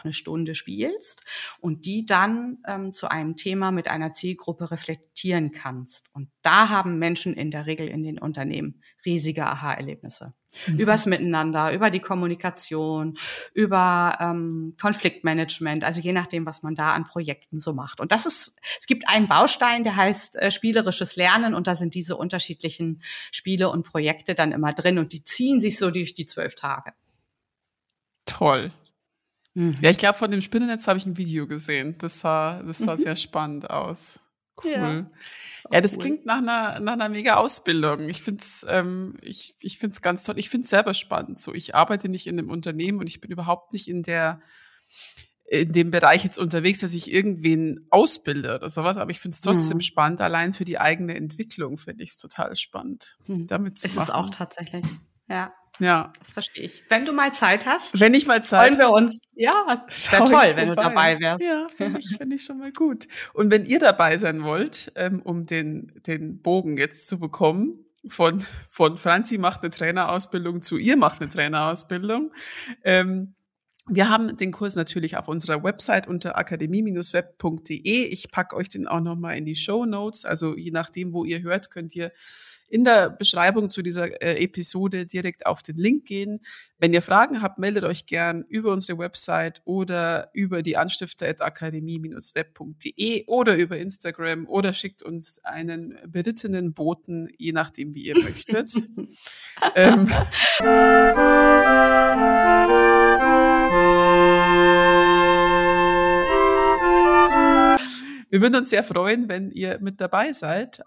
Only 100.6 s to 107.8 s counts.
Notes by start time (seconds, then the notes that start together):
100.60 A3 C4 A4 F5
101.13 B3 D4 G4 D5
101.63 C4 E5
102.14 A3 A4 F5
102.42 F4
102.66 A#3 D5 G5
103.17 C4 E4 C5
103.69 F3 F4 A5
106.24 E4 G4 A#5
106.37 C6
106.55 A#5
106.77 F4 A5
107.03 D5
107.29 C#4 E4 E5
107.54 G5